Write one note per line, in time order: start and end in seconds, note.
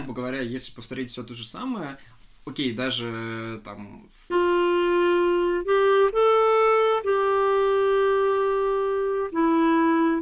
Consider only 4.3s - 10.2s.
4.30 5.65 F4
5.65 6.10 G4
6.12 7.03 A4
7.03 9.30 G4
9.32 10.22 E4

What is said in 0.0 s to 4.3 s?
грубо говоря, если повторить все то же самое, окей, даже там